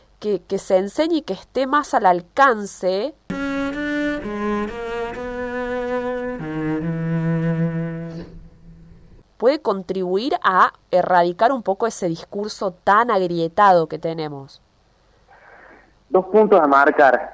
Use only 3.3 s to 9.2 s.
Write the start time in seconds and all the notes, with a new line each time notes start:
3.30 C#4
3.73 D4
4.23 G#3
4.68 A#3
5.14 B3
6.39 D#3
6.81 E3